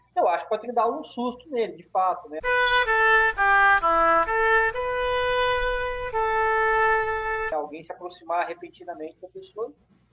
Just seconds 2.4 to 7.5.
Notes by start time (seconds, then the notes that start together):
2.43 B4
2.86 A4
3.36 G4
3.81 E4
4.26 A4
4.73 B4
6.13 A4